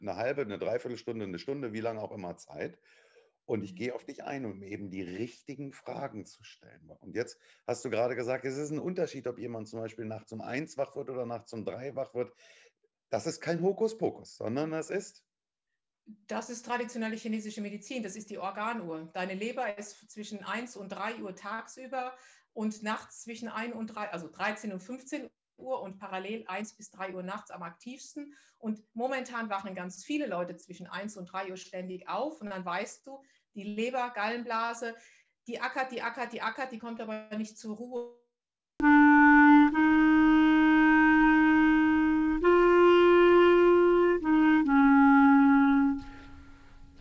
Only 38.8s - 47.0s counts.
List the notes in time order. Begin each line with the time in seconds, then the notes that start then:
38.80 D4
39.71 D#4
42.41 F4
44.20 D#4
44.63 C#4